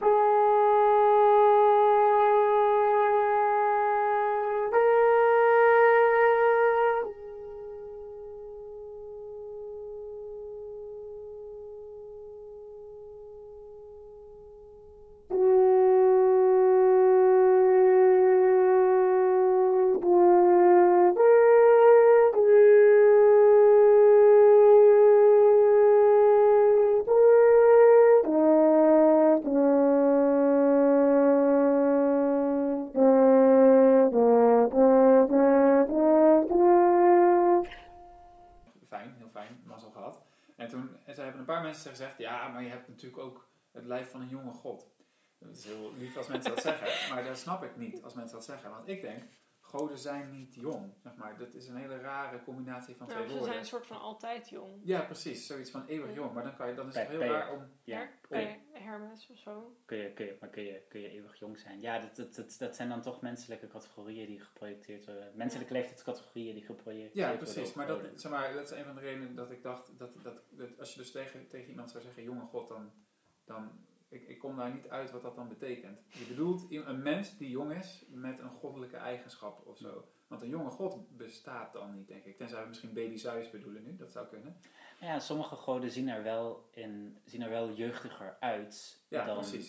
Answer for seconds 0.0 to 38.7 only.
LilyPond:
\new Staff \with { instrumentName = "horn" } { \time 4/4 \tempo 4 = 51 gis'1 | ais'2 gis'2~ | gis'1~ | gis'4 fis'2.~ |
fis'4 f'4 ais'4 gis'4~ | gis'2. ais'4 | dis'4 cis'2. | c'4 ais8 c'8 cis'8 dis'8 f'4 | }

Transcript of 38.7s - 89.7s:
Fijn, heel fijn, mazzel gehad. En toen en ze hebben een paar mensen gezegd, ja, maar je hebt natuurlijk ook het lijf van een jonge god. Dat is heel lief als mensen dat zeggen, maar dat snap ik niet als mensen dat zeggen. Want ik denk, goden zijn niet jong, zeg maar. Dat is een hele rare combinatie van twee Nou, ze woorden. zijn een soort van altijd jong. Ja, precies, zoiets van eeuwig jong. Maar dan, kan je, dan is het heel raar om... Ja, Her- kun je- Hermes of zo. Kun je, kun je, maar kun je, kun je eeuwig jong zijn? Ja, dat, dat, dat, dat zijn dan toch menselijke categorieën die geprojecteerd worden. Menselijke leeftijdscategorieën die geprojecteerd Ja, worden. precies. op Maar dat, zeg maar dat is een van de redenen dat ik dacht dat, dat, dat als je dus tegen, tegen iemand zou zeggen jonge god, dan, dan ik, ik kom daar niet uit wat dat dan betekent. Je bedoelt een mens die jong is met een goddelijke eigenschap of zo. Want een jonge god bestaat dan niet, denk ik. Tenzij we misschien baby Zeus bedoelen nu, dat zou kunnen. Ja, sommige goden zien er wel, in, zien er wel jeugdiger uit Ja, dan, precies,